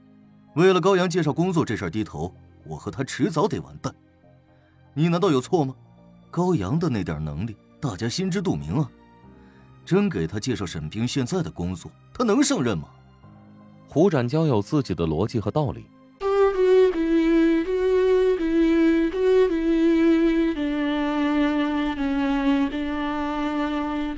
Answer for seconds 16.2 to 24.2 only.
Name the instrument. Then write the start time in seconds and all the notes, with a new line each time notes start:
viola
16.21 G4
16.54 F#4
16.94 E4
17.65 F#4
18.38 E4
19.12 F#4
19.49 E4
20.55 D4
21.96 C#4
22.71 D4